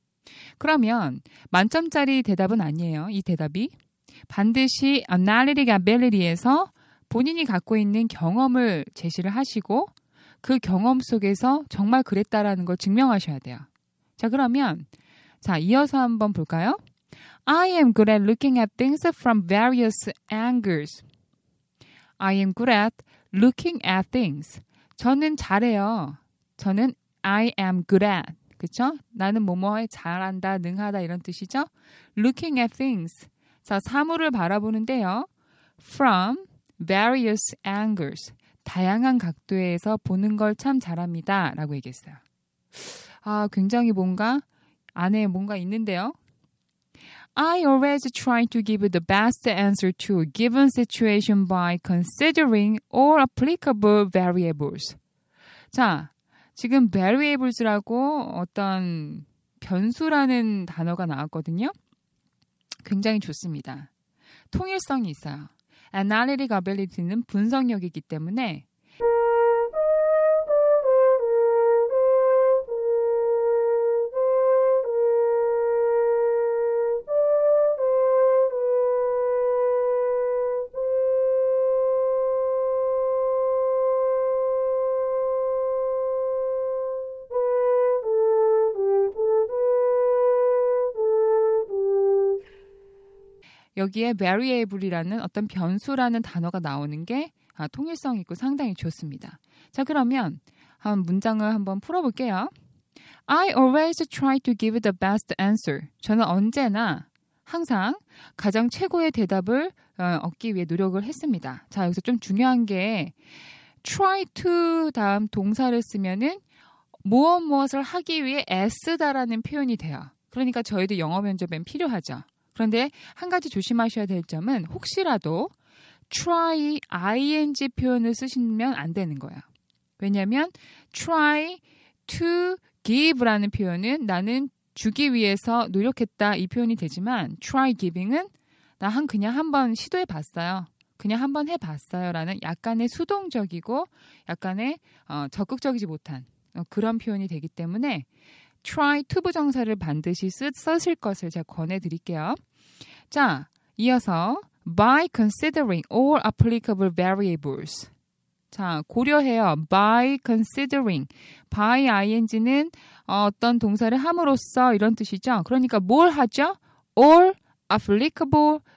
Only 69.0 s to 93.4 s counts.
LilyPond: \new Staff \with { instrumentName = "horn" } { \time 4/4 \tempo 4 = 82 ais'4 dis''4 d''8 c''8 ais'4 | c''4 ais'2 c''4 | ais'2. d''4 | c''4 b'2. |
c''1~ | c''1~ | c''4 b'4 a'4 g'8 a'8 | b'2 a'4 g'4 | }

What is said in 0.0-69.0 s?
그러면 만점짜리 대답은 아니에요. 이 대답이 반드시 analytic ability에서 본인이 갖고 있는 경험을 제시를 하시고 그 경험 속에서 정말 그랬다라는 걸 증명하셔야 돼요. 자, 그러면 자, 이어서 한번 볼까요? I am good at looking at things from various angles. I am good at looking at things. 저는 잘해요. 저는 I am good at. 그쵸? 나는 뭐뭐에 잘한다, 능하다 이런 뜻이죠? Looking at things. 자, 사물을 바라보는데요. From various angles. 다양한 각도에서 보는 걸참 잘합니다. 라고 얘기했어요. 아, 굉장히 뭔가 안에 뭔가 있는데요. I always try to give the best answer to a given situation by considering all applicable variables. 자, 지금 variables라고 어떤 변수라는 단어가 나왔거든요. 굉장히 좋습니다. 통일성이 있어요. analytic ability는 분석력이기 때문에